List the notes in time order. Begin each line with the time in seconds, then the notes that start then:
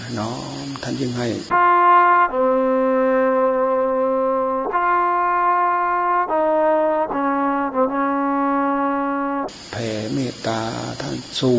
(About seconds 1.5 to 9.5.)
1.50 F4
2.29 C4
4.72 F4
6.28 D#4
7.12 C#4
7.71 C4
7.88 C#4